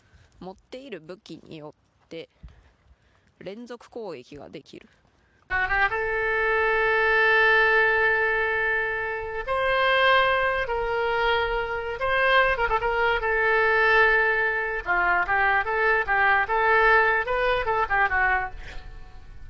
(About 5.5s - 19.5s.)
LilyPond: \new Staff \with { instrumentName = "oboe" } { \time 4/4 \tempo 4 = 148 fis'8 g'8 a'2.~ | a'1~ | a'4.~ a'16 c''2~ c''16~ | c''8. ais'2.~ ais'16 |
c''4. ais'16 a'16 ais'4 a'4~ | a'2. f'4 | g'4 a'4 g'4 a'4~ | a'4 b'4 a'8 g'8 fis'4 | }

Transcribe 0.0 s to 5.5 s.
持っている武器によって連続攻撃ができる。